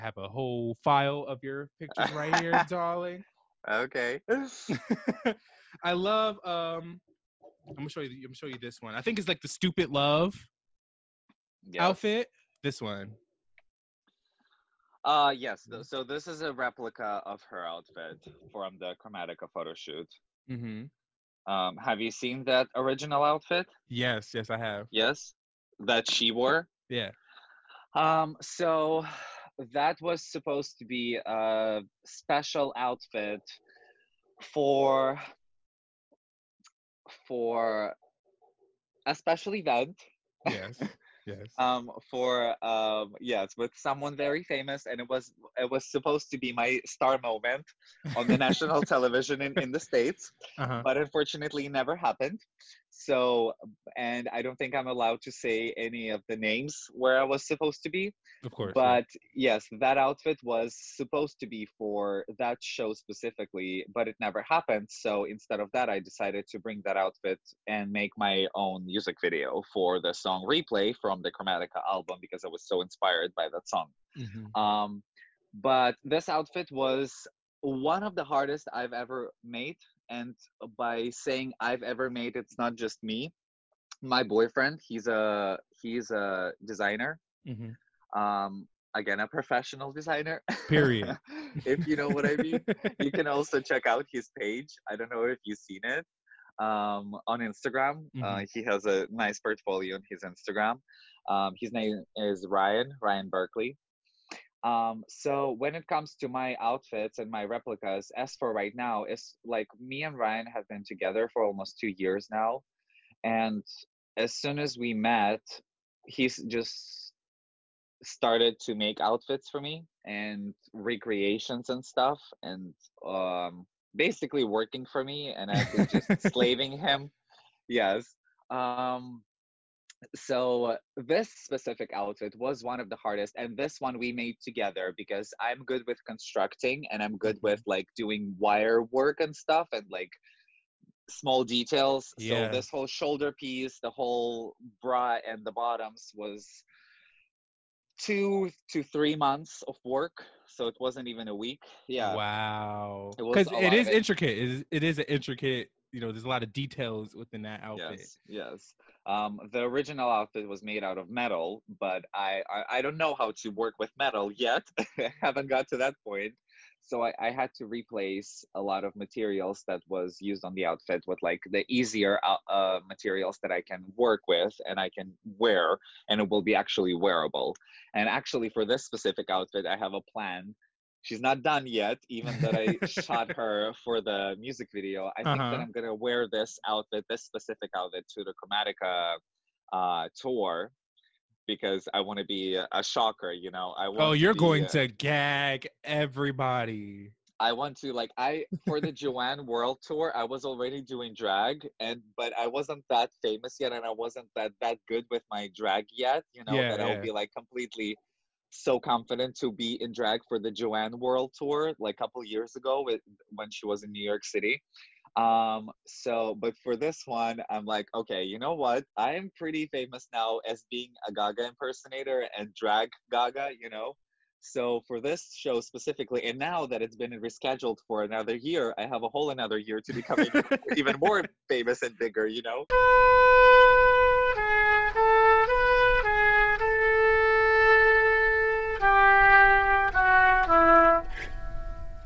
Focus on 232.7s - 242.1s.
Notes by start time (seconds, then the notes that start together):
232.70 B4
234.35 G#4
234.95 A4
235.47 B4
236.03 G#4
236.59 A4
238.80 G4
239.93 F#4
240.47 E4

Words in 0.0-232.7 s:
have a whole file of your pictures right here darling Okay. i love um i'm gonna show you i'm gonna show you this one i think it's like the stupid love outfit this one Uh yes. th- So this is a replica of her outfit from the Chromatica photo shoot. mm-hmm Um, have you seen that original outfit? yes yes i have Yes, that she wore. yeah Um, so that was supposed to be a special outfit for for a special event. yes yes. Um for um yes with someone very famous and it was it was supposed to be my star moment on the national television in, in the states uh-huh. but unfortunately it never happened so and i don't think i'm allowed to say any of the names where i was supposed to be of course yeah. but yes that outfit was supposed to be for that show specifically but it never happened so instead of that i decided to bring that outfit and make my own music video for the song replay from the chromatica album because i was so inspired by that song Mhm. um, but this outfit was one of the hardest I've ever made. And by saying I've ever made, it's not just me. My boyfriend, he's a he's a designer. Mhm. Um, again, a professional designer. Period. if you know what I mean. you can also check out his page. I don't know if you've seen it um, on Instagram. Uh, he has a nice portfolio on his Instagram. Um, his name is Ryan, Ryan Berkeley. Um, so when it comes to my outfits and my replicas, as for right now, it's like me and Ryan have been together for almost two years now. And as soon as we met, he's just started to make outfits for me and recreations and stuff. And um, basically working for me and I've been just slaving him. Yes. Um, so this specific outfit was one of the hardest and this one we made together because i'm good with constructing and i'm good with mm-hmm. like doing wire work and stuff and like small details Yeah. so this whole shoulder piece the whole bra and the bottoms was two to three months of work so it wasn't even a week yeah Wow. Because it it. intricate. It is, it is an intricate. You know, there's a lot of details within that outfit. Yes, yes. Um, the original outfit was made out of metal, but I, I, I don't know how to work with metal yet. Haven't got to that point. So I, I had to replace a lot of materials that was used on the outfit with like the easier uh, uh, materials that I can work with and I can wear, and it will be actually wearable. And actually, for this specific outfit, I have a plan. She's not done yet, even that I shot her for the music video. I think Uh-huh. that I'm gonna wear this outfit, this specific outfit, to the Chromatica uh, tour because I want to be a, a shocker. You know, I want. Oh, you're be, going to gag everybody. I want to like I for the Joanne World Tour. I was already doing drag, and but I wasn't that famous yet, and I wasn't that that good with my drag yet. You know Yeah, that yeah. I'll be like completely so confident to be in drag for the Joanne World Tour like a couple years ago with, when she was in New York City. Um, so but for this one, I'm like, okay, you know what? I am pretty famous now as being a Gaga impersonator and drag Gaga, you know. So for this show specifically, and now that it's been rescheduled for another year, I have a whole another year to become even more famous and bigger, you know?